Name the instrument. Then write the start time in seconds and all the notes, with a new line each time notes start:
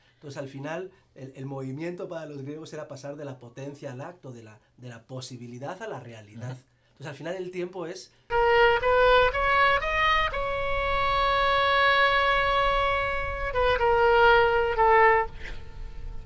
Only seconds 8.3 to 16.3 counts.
oboe
8.30 A#4
8.81 B4
9.33 C#5
9.80 D#5
10.32 C#5
13.54 B4
13.79 A#4
14.76 A4